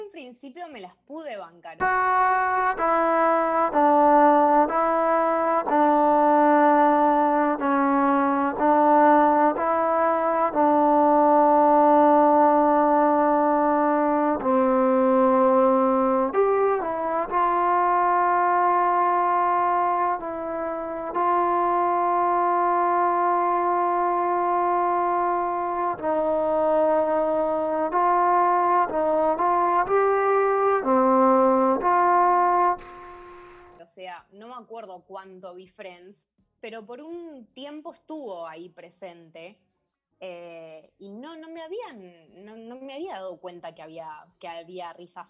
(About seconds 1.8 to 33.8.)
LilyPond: \new Staff \with { instrumentName = "trombone" } { \time 4/4 \tempo 4 = 62 fis'4 e'4 d'4 e'4 | d'2 cis'4 d'4 | e'4 d'2.~ | d'4 c'2 g'8 e'8 |
f'2. e'4 | f'1~ | f'4 dis'2 f'4 | dis'8 f'8 g'4 c'4 f'4 | }